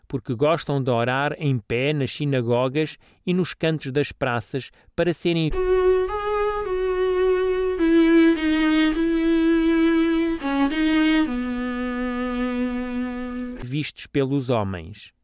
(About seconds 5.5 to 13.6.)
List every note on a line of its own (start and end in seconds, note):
5.53 6.08 F#4
6.08 6.65 G#4
6.65 7.78 F#4
7.78 8.36 E4
8.36 8.93 D#4
8.94 10.38 E4
10.41 10.69 C#4
10.70 11.26 D#4
11.26 13.56 B3